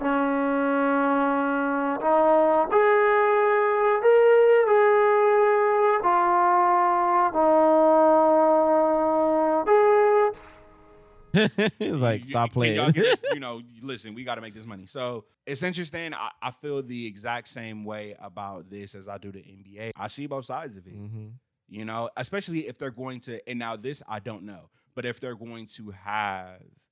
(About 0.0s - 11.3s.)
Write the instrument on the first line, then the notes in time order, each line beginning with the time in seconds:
trombone
0.00 C#4
2.00 D#4
2.71 G#4
4.02 A#4
4.66 G#4
6.03 F4
7.33 D#4
9.66 G#4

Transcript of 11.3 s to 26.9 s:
like, stop playing. us- you know, listen, we got to make this money. So it's interesting. I, I feel the exact same way about this as I do the NBA. I see both sides of it hmm you know, especially if they're going to, and now this I don't know, but if they're going to have